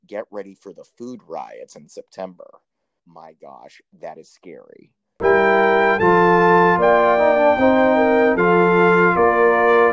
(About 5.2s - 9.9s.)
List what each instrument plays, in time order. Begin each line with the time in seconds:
5.20 tuba G3, trombone E4, horn A#4, trumpet G5
5.97 tuba F3, trombone F4, horn A4, trumpet A5
6.76 tuba A#3, horn D5, trumpet G5
7.18 trombone D#4
7.36 trombone D4
7.57 tuba C4, trombone D#4, horn C5
7.96 horn A#4
8.34 tuba F3, trombone F4, horn A4, trumpet F5
9.15 tuba A#3, horn A#4, trumpet D5